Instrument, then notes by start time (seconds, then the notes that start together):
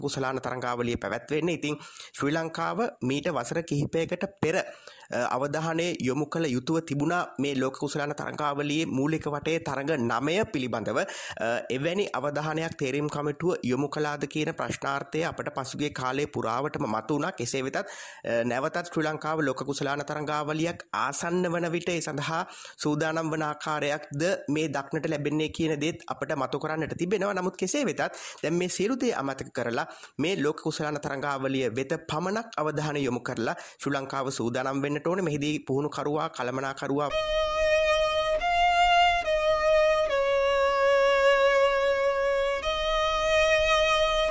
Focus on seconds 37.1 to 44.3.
violin
37.10 D#5
38.40 F5
39.24 D#5
40.08 C#5
42.62 D#5